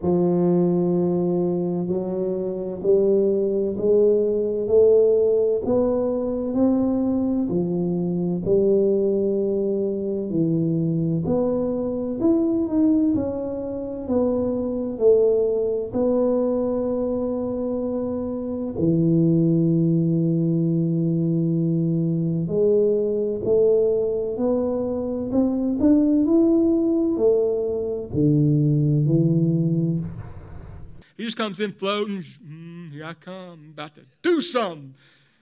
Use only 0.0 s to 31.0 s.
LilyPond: \new Staff \with { instrumentName = "tuba" } { \time 4/4 \tempo 4 = 64 f2 fis4 g4 | gis4 a4 b4 c'4 | f4 g2 e4 | b4 e'8 dis'8 cis'4 b4 |
a4 b2. | e1 | gis4 a4 b4 c'8 d'8 | e'4 a4 d4 e4 | }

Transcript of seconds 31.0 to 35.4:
He just comes in floating. Mm, here I come. About to do something.